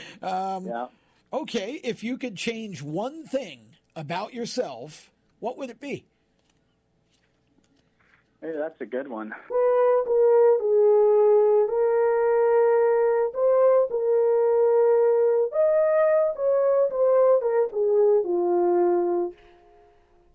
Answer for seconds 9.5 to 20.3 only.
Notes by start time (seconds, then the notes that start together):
9.50 B4
10.06 A#4
10.59 G#4
11.68 A#4
13.34 C5
13.90 A#4
15.51 D#5
16.35 C#5
16.90 C5
17.41 A#4
17.72 G#4
18.24 F4